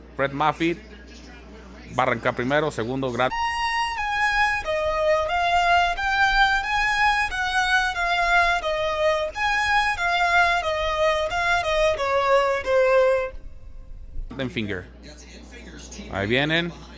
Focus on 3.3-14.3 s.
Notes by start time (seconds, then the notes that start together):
3.30 A#5
3.97 G#5
4.65 D#5
5.28 F5
5.96 G5
6.63 G#5
7.30 F#5
7.95 F5
8.62 D#5
9.35 G#5
9.97 F5
10.62 D#5
11.30 F5
11.63 D#5
11.97 C#5
12.64 C5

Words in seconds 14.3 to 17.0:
Finger. Ahí vienen,